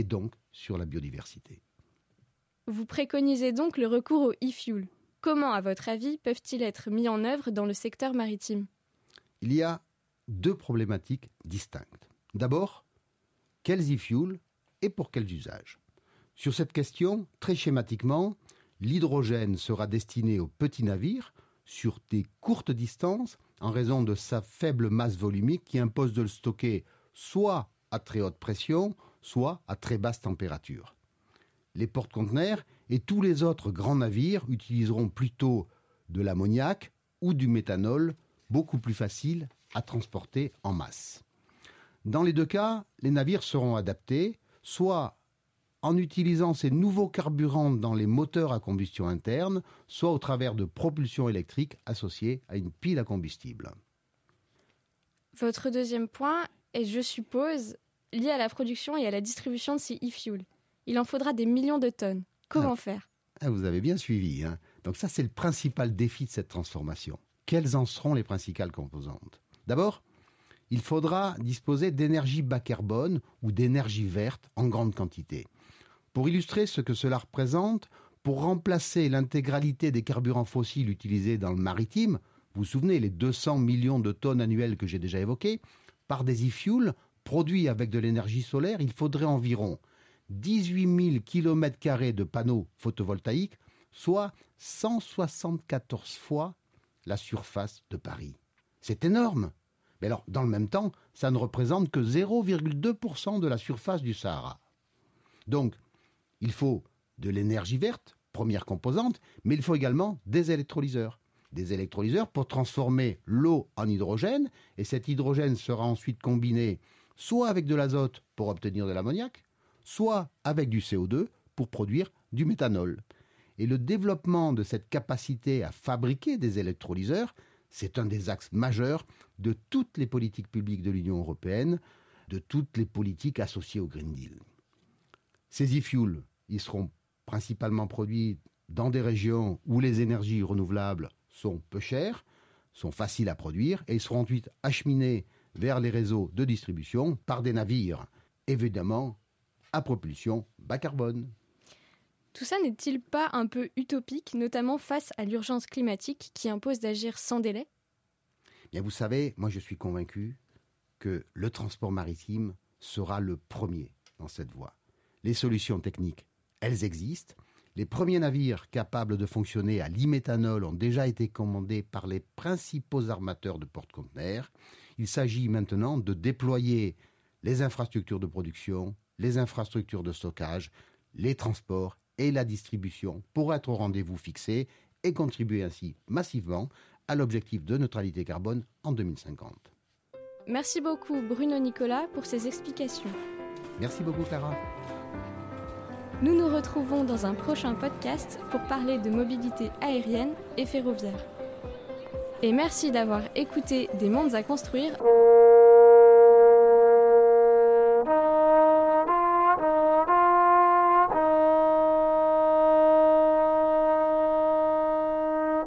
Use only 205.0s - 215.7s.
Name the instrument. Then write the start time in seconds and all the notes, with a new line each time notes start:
trombone
205.00 A#3
208.05 D#4
209.06 F4
209.58 D#4
210.07 F4
211.12 D#4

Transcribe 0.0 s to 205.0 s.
donc sur la biodiversité. Vous préconisez donc le recours au e-fuel. Comment, à votre avis, peuvent-ils être mis en œuvre dans le secteur maritime? Il y a deux problématiques distinctes. D'abord, quels e-fuels et pour quels usages? Sur cette question, très schématiquement, l'hydrogène sera destiné aux petits navires sur des courtes distances en raison de sa faible masse volumique qui impose de le stocker soit à très haute pression, soit à très basse température. Les porte-conteneurs et tous les autres grands navires utiliseront plutôt de l'ammoniac ou du méthanol, beaucoup plus facile à transporter en masse. Dans les deux cas, les navires seront adaptés, soit en utilisant ces nouveaux carburants dans les moteurs à combustion interne, soit au travers de propulsion électrique associée à une pile à combustible. Votre deuxième point est, je suppose, lié à la production et à la distribution de ces e-fuels. Il en faudra des millions de tonnes. Comment Ah. faire? Ah, vous avez bien suivi. hein. Donc ça, c'est le principal défi de cette transformation. Quelles en seront les principales composantes? D'abord, il faudra disposer d'énergie bas carbone ou d'énergie verte en grande quantité. Pour illustrer ce que cela représente, pour remplacer l'intégralité des carburants fossiles utilisés dans le maritime, vous vous souvenez les 200 millions de tonnes annuelles que j'ai déjà évoquées, par des e-fuels produits avec de l'énergie solaire, il faudrait environ 18 000 km de panneaux photovoltaïques, soit 174 fois la surface de Paris. C'est énorme. Mais alors, dans le même temps, ça ne représente que 0,2% de la surface du Sahara. Donc, il faut de l'énergie verte, première composante, mais il faut également des électrolyseurs. Des électrolyseurs pour transformer l'eau en hydrogène, et cet hydrogène sera ensuite combiné soit avec de l'azote pour obtenir de l'ammoniac, soit avec du CO2 pour produire du méthanol. Et le développement de cette capacité à fabriquer des électrolyseurs, c'est un des axes majeurs de toutes les politiques publiques de l'Union européenne, de toutes les politiques associées au Green Deal. Ces e-fuels, ils seront principalement produits dans des régions où les énergies renouvelables sont peu chères, sont faciles à produire, et ils seront ensuite acheminés vers les réseaux de distribution par des navires, évidemment à propulsion bas carbone. Tout ça n'est-il pas un peu utopique, notamment face à l'urgence climatique qui impose d'agir sans délai? Bien, vous savez, moi je suis convaincu que le transport maritime sera le premier dans cette voie. Les solutions techniques, elles existent. Les premiers navires capables de fonctionner à l'e-méthanol ont déjà été commandés par les principaux armateurs de porte-conteneurs. Il s'agit maintenant de déployer les infrastructures de production, les infrastructures de stockage, les transports et la distribution pour être au rendez-vous fixé et contribuer ainsi massivement à l'objectif de neutralité carbone en 2050. Merci beaucoup Bruno Nicolas pour ces explications. Merci beaucoup Clara. Nous nous retrouvons dans un prochain podcast pour parler de mobilité aérienne et ferroviaire. Et merci d'avoir écouté Des mondes à construire,